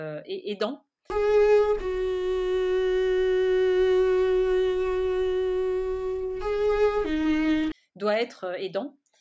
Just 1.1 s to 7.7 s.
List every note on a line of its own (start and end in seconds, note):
1.10 1.76 G#4
1.80 6.41 F#4
6.41 7.04 G#4
7.04 7.70 D#4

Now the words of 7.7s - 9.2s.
doit être aidant.